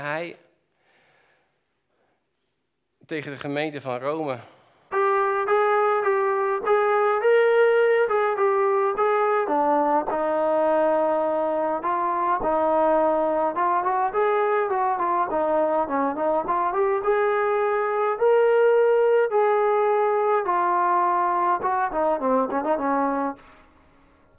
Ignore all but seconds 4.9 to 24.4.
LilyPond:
\new Staff \with { instrumentName = "trombone" } { \time 4/4 \tempo 4 = 104 g'4 gis'4 g'4 gis'4 | ais'4. gis'8 g'4 gis'4 | d'4 dis'2. | f'4 dis'2 f'8 fis'8 |
gis'4 fis'8 f'8 dis'4 cis'8 dis'8 | f'8 g'8 gis'2 ais'4~ | ais'4 gis'2 f'4~ | f'4 fis'8 dis'8 c'8 cis'16 dis'16 cis'4 | }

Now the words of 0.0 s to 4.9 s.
hij tegen de gemeente van Rome